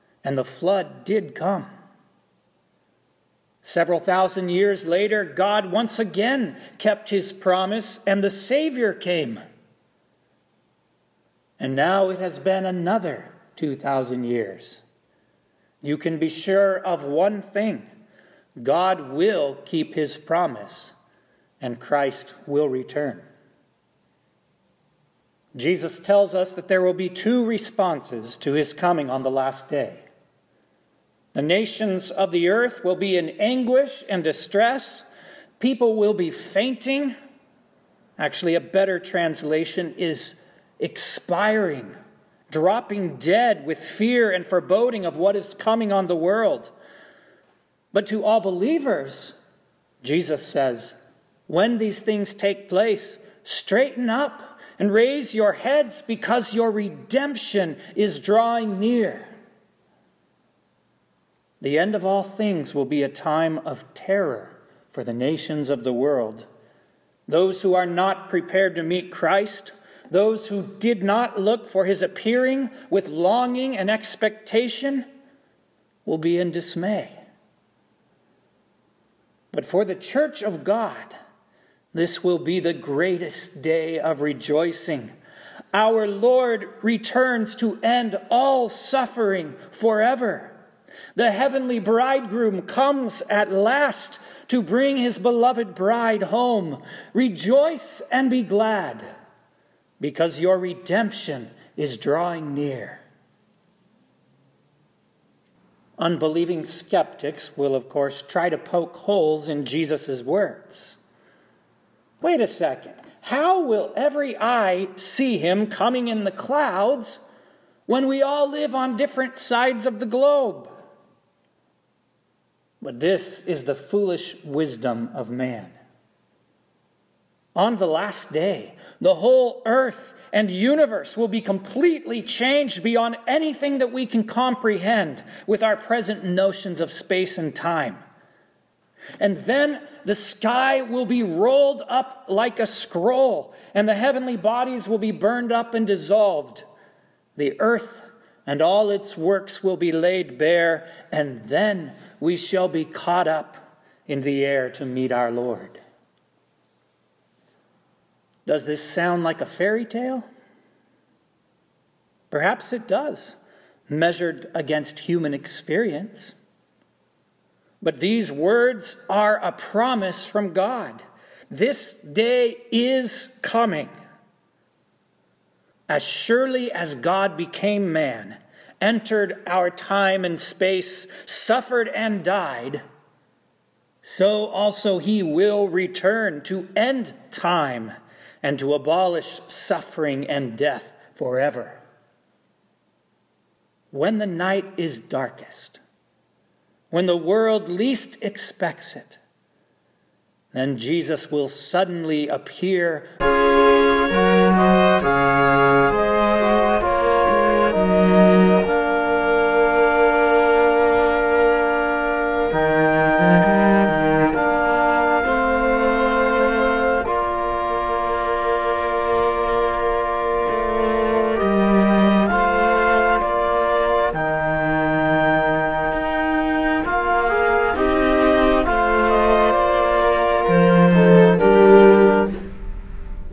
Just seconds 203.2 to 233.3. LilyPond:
<<
  \new Staff \with { instrumentName = "clarinet" } { \time 4/4 \tempo 4 = 66 cis''4. dis''8 f''4 dis''4 | cis''4 dis''4 f''2~ | f''2~ f''16 g''4.~ g''16~ | g''16 f''2. d''8.~ |
d''1 | dis''4 f''4 d''4 g''4~ | g''2 f''4 dis''4 | f''8 dis''8 d''4 c''4 ais'4 | }
  \new Staff \with { instrumentName = "viola" } { \time 4/4 gis'4 ais'8 c''8 cis''4 c''4 | ais'1~ | ais'1~ | ais'4~ ais'16 c''2 ais'8.~ |
ais'1~ | ais'4 c''4 ais'2~ | ais'2. dis'4 | c''4. ais'4 a'8 g'4 | }
  \new Staff \with { instrumentName = "trombone" } { \time 4/4 f'4 fis'4 gis'4. fis'8 | f'4 dis'4 d'2~ | d'2~ d'16 dis'4.~ dis'16~ | dis'16 d'4 c'2 f'8.~ |
f'1 | g'4 f'2 dis'4~ | dis'2 f'8 gis'8 g'4 | f'2~ f'8 dis'8 d'4 | }
  \new Staff \with { instrumentName = "cello" } { \time 4/4 cis'4 fis4 cis4 gis4 | ais8 gis8 fis4 ais2~ | ais2~ ais16 dis8. f16 g8 dis16~ | dis16 ais4 a2 ais8.~ |
ais2. a4 | g4 a4 ais4 dis4~ | dis4 dis'4 ais4 c'4 | a4 ais4 f4 g4 | }
>>